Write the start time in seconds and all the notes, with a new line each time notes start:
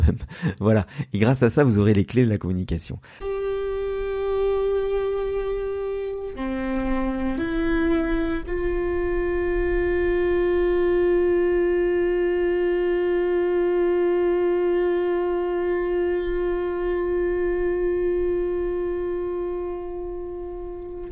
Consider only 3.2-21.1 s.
3.20 G4
6.35 C4
7.38 E4
8.46 F4